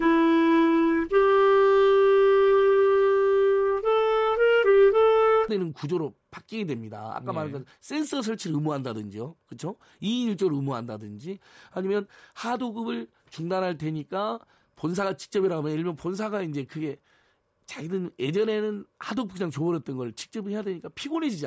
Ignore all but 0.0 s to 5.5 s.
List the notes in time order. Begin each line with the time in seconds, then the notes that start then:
0.00 E4
1.10 G4
3.82 A4
4.37 A#4
4.64 G4
4.91 A4